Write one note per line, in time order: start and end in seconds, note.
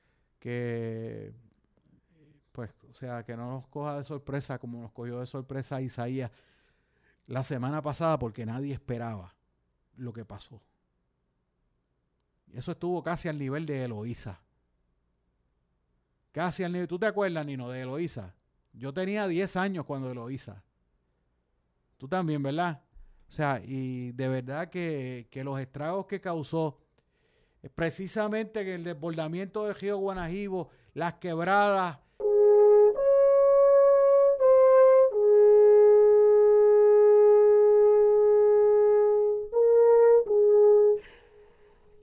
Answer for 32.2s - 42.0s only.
32.20 32.93 G#4
32.95 34.39 C#5
34.39 35.11 C5
35.11 39.50 G#4
39.52 40.25 A#4
40.26 40.99 G#4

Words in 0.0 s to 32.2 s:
que pues, o sea, que no nos coja de sorpresa como nos cogió de sorpresa Isaías la semana pasada porque nadie esperaba lo que pasó. Eso estuvo casi al nivel de Eloísa. Casi al nivel. ¿Tú te acuerdas, Nino, de Eloísa? Yo tenía 10 años cuando Eloísa. Tú también, ¿verdad? O sea, y de verdad que, que los estragos que causó, eh, precisamente el desbordamiento del río Guanajibo, las quebradas,